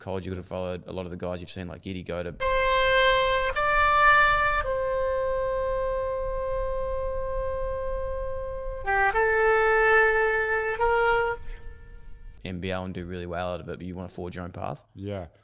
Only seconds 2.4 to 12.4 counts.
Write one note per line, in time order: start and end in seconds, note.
2.40 3.52 C5
3.55 4.64 D5
4.64 8.84 C5
8.84 9.12 G4
9.13 10.79 A4
10.79 11.35 A#4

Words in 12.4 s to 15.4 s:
NBL and do really well out of it, but you want to forge your own path. Yeah,